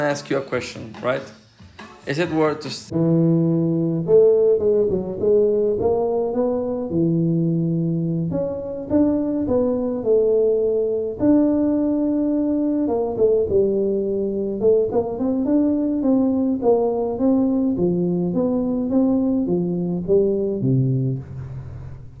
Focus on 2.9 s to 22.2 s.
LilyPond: \new Staff \with { instrumentName = "tuba" } { \time 4/4 \tempo 4 = 105 e2 a4 gis8 fis8 | gis4 ais4 b4 e4~ | e4. cis'4 d'4 b8~ | b8 a2 d'4.~ |
d'4. ais8 a8 g4.~ | g8 a8 ais8 c'8 d'4 c'4 | ais4 c'4 f4 b4 | c'4 f4 g4 c4 | }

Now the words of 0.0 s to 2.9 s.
ask you a question, right? Is it worth to,